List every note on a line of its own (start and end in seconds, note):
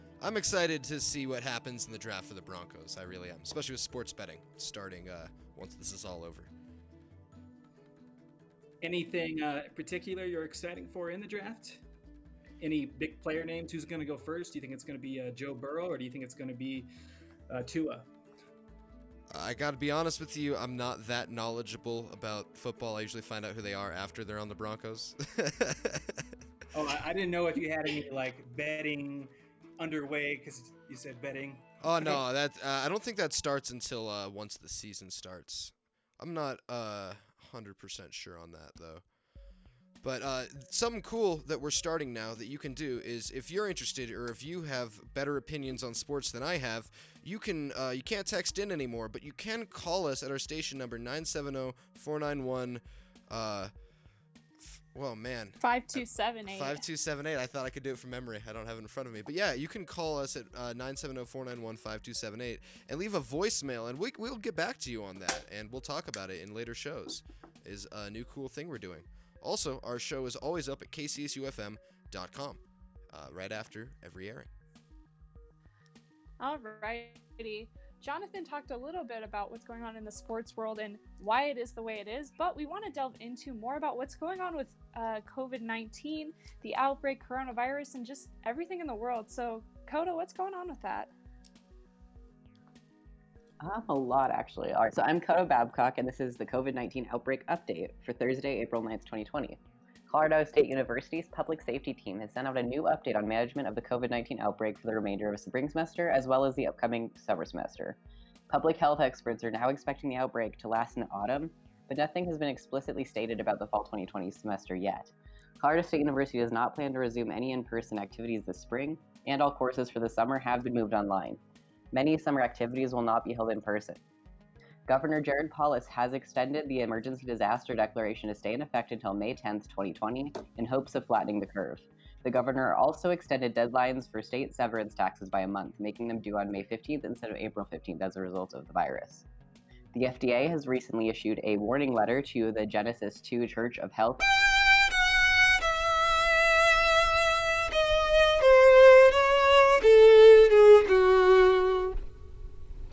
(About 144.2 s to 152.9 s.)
144.20 144.90 G5
144.90 145.60 F#5
145.61 147.70 E5
147.72 148.41 D#5
148.41 149.11 C5
149.11 149.81 C#5
149.82 150.50 A4
150.50 150.85 G#4
150.88 151.93 F#4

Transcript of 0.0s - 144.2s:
I'm excited to see what happens in the draft for the Broncos. I really am, especially with sports betting starting uh, once this is all over. Anything uh, particular you're excited for in the draft? Any big player names? Who's going to go first? Do you think it's going to be uh, Joe Burrow or do you think it's going to be uh, Tua? I got to be honest with you, I'm not that knowledgeable about football. I usually find out who they are after they're on the Broncos. Oh, I, I didn't know if you had any like betting underway because you said betting. Oh no, that uh, I don't think that starts until uh, once the season starts. I'm not uh, 100% sure on that though. But uh, something cool that we're starting now that you can do is if you're interested or if you have better opinions on sports than I have, you can uh, you can't text in anymore, but you can call us at our station number 970 491 Well, man. 5278. 5278. I thought I could do it from memory. I don't have it in front of me. But yeah, you can call us at uh, 970-491-5278 and leave a voicemail, and we, we'll get back to you on that, and we'll talk about it in later shows. Is a new cool thing we're doing. Also, our show is always up at kcsufm.com uh, right after every airing. All righty. Jonathan talked a little bit about what's going on in the sports world and why it is the way it is, but we want to delve into more about what's going on with uh, COVID 19, the outbreak, coronavirus, and just everything in the world. So, Coda, what's going on with that? A lot, actually. All right, so I'm Coda Babcock, and this is the COVID 19 outbreak update for Thursday, April 9th, 2020. Colorado State University's public safety team has sent out a new update on management of the COVID 19 outbreak for the remainder of the spring semester as well as the upcoming summer semester. Public health experts are now expecting the outbreak to last in the autumn, but nothing has been explicitly stated about the fall 2020 semester yet. Colorado State University does not plan to resume any in person activities this spring, and all courses for the summer have been moved online. Many summer activities will not be held in person. Governor Jared Polis has extended the emergency disaster declaration to stay in effect until May 10, 2020, in hopes of flattening the curve. The governor also extended deadlines for state severance taxes by a month, making them due on May 15th instead of April 15th as a result of the virus. The FDA has recently issued a warning letter to the Genesis 2 Church of Health